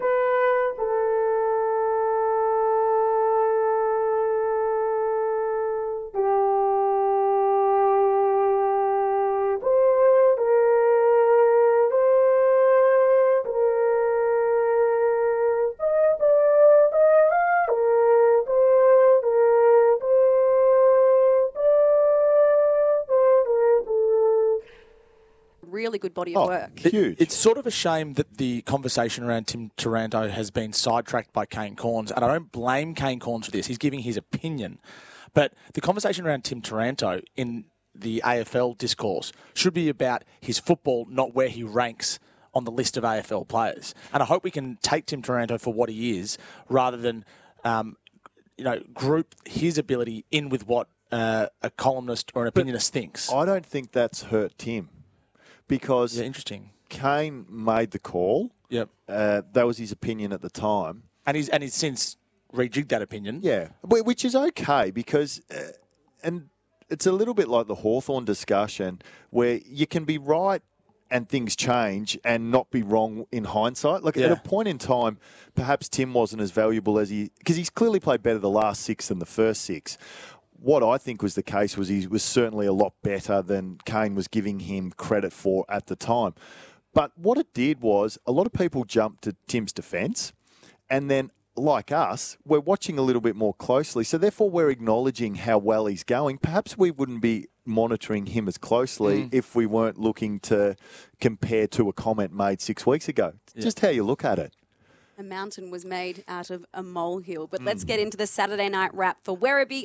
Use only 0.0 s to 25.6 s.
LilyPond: \new Staff \with { instrumentName = "horn" } { \time 4/4 \tempo 4 = 78 b'4 a'2.~ | a'1 | g'1~ | g'8 c''4 ais'2 c''8~ |
c''4. ais'2~ ais'8~ | ais'8 dis''8 d''4 dis''8 f''8 ais'4 | c''4 ais'4 c''2 | d''2 c''8 ais'8 a'4 | }